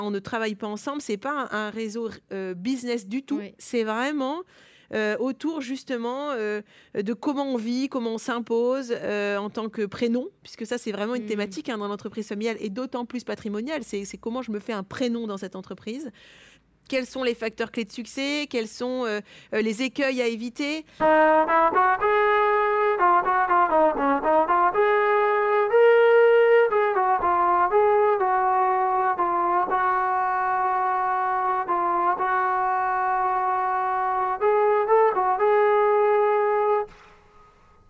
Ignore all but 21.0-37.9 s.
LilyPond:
\new Staff \with { instrumentName = "trombone" } { \time 4/4 \tempo 4 = 121 dis'4 e'8 fis'8 gis'2 | f'8 fis'8 f'8 dis'8 cis'8 dis'8 f'8 gis'8~ | gis'4. ais'2 gis'8 | fis'8 f'4 gis'4 fis'4.~ |
fis'8 f'4 fis'2~ fis'8~ | fis'4. f'4 fis'4.~ | fis'2. gis'4 | a'8 fis'8 gis'2. | }